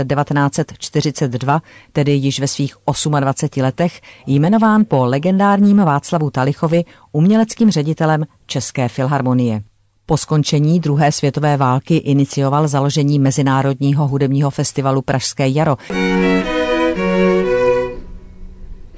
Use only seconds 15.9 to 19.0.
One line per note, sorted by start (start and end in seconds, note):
15.90 16.41 F#3
15.90 16.42 C#4
15.90 16.43 A#4
15.90 16.17 F#5
16.22 16.43 E5
16.43 16.94 B3
16.43 16.69 D#4
16.43 16.94 B4
16.43 16.93 D#5
16.71 16.96 E4
16.94 17.43 F#3
16.94 17.97 F#4
16.94 17.45 A#4
16.94 17.43 C#5
17.43 17.93 B2
17.43 17.94 B4
17.43 17.96 B4